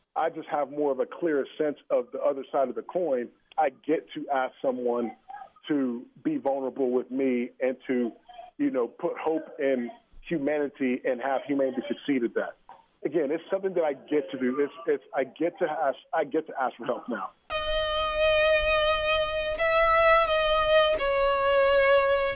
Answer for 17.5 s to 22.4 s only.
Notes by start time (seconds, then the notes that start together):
17.50 D#5
19.58 E5
20.26 D#5
20.98 C#5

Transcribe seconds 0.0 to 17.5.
I just have more of a clearer sense of the other side of the coin. I get to ask someone to be vulnerable with me and to, you know, put hope in humanity and have humanity succeed at that. Again, it's something that I get to do. It's, it's I get to ask I get to ask for help now.